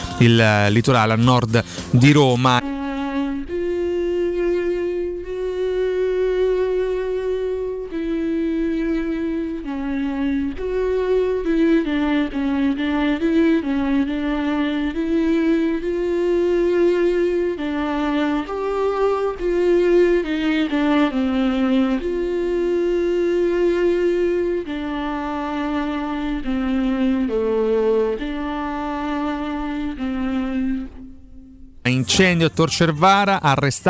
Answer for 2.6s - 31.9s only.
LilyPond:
\new Staff \with { instrumentName = "viola" } { \time 4/4 \tempo 4 = 68 cis'4 f'2 fis'4~ | fis'2 e'2 | cis'4 fis'4 e'8 d'8 cis'8 d'8 | e'8 cis'8 d'4 e'4 f'4~ |
f'4 d'4 g'4 f'4 | dis'8 d'8 c'4 f'2~ | f'4 d'2 c'4 | a4 d'2 c'4 | }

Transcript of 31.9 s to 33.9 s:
Incendio a Torcervara, arrestato